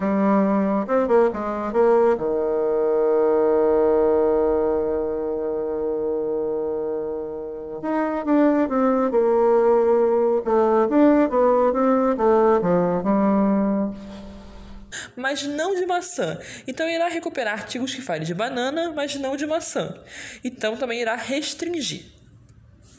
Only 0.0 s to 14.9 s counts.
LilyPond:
\new Staff \with { instrumentName = "bassoon" } { \time 4/4 \tempo 4 = 138 g2 c'8 ais8 gis4 | ais4 dis2.~ | dis1~ | dis1~ |
dis2 dis'4 d'4 | c'4 ais2. | a4 d'4 b4 c'4 | a4 f4 g2 | }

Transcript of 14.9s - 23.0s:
mas não de maçã. Então, irá recuperar artigos que falem de banana, mas não de maçã. Então, também irá restringir.